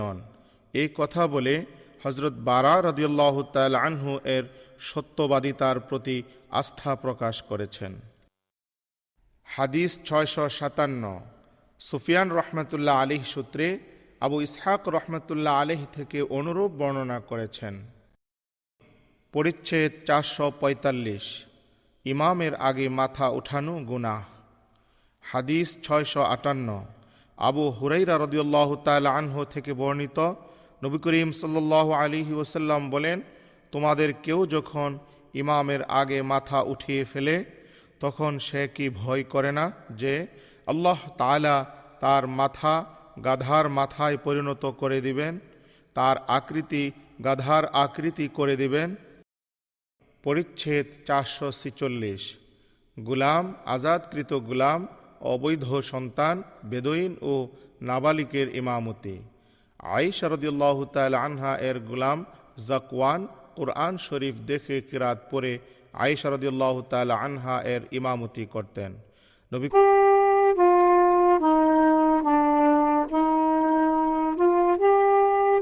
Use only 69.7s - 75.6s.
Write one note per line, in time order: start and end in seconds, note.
69.72 70.54 G4
70.54 71.39 F4
71.39 72.21 D#4
72.21 73.06 D4
73.08 74.35 D#4
74.35 74.77 F4
74.77 75.62 G4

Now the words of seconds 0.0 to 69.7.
নন। এই কথা বলে হজরত বারা রদিয়াল্লাহ তাল আনহু এর সত্যবাদিতার প্রতি আস্থা প্রকাশ করেছেন। হাদিস ছয়শো সাতান্ন। সুফিয়ান রহমতুল্লাহ আলিহ সূত্রে আবু ইসহাক রহমতুল্লাহ আলিহ থেকে অনুরূপ বর্ণনা করেছেন। পরিচ্ছেদ চারশো পঁয়তাল্লিশ। ইমামের আগে মাথা উঠানো গুনাহ। হাদিস ছয়শো আটান্ন। আবু হুরাইরা রদিউল্লাহ তাল আনহ থেকে বর্ণিত নবী করিম সাল্লাহ আলিহি ওসাল্লাম বলেন, তোমাদের কেউ যখন ইমামের আগে মাথা উঠিয়ে ফেলে, তখন সে কি ভয় করে না যে আল্লাহ তালা তার মাথা গাধার মাথায় পরিণত করে দিবেন, তার আকৃতি গাধার আকৃতি করে দিবেন? পরিচ্ছেদ চারশো ছিচল্লিশ। গুলাম, আজাদকৃত গুলাম অবৈধ সন্তান, বেদইন ও নাবালিকের ইমামতি। আইস রদিউল্লাহ তাল আনহা এর গুলাম জাকওয়ান কোরআন শরীফ দেখে কিরাত পরে আইস রদিউল্লাহ তাল আনহা এর ইমামতি করতেন। নবী